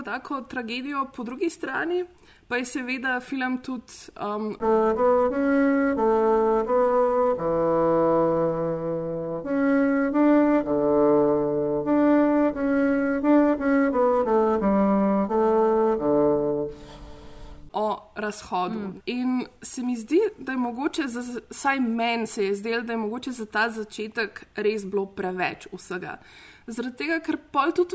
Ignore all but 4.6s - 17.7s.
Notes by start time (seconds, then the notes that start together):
4.60 A3
4.95 B3
5.29 C#4
5.96 A3
6.65 B3
7.37 E3
9.43 C#4
10.11 D4
10.64 D3
11.84 D4
12.53 C#4
13.22 D4
13.58 C#4
13.91 B3
14.24 A3
14.60 G3
15.27 A3
15.98 D3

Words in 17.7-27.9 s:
o razhodu. Mm. In se mi zdi, da je mogoče, za, vsaj meni se je zdelo, da je mogoče za ta začetek res bilo preveč vsega. Zaradi tega, ker pol tudi